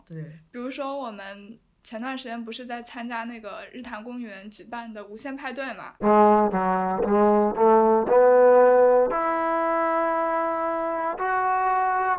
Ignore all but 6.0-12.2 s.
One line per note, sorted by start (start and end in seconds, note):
6.01 6.51 G#3
6.51 7.03 F#3
7.03 7.55 G#3
7.55 8.06 A3
8.08 9.10 B3
9.10 11.17 E4
11.18 12.18 F#4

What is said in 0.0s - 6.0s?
对。比如说我们前段时间不是在参加那个日坛公园举办的无限派对嘛？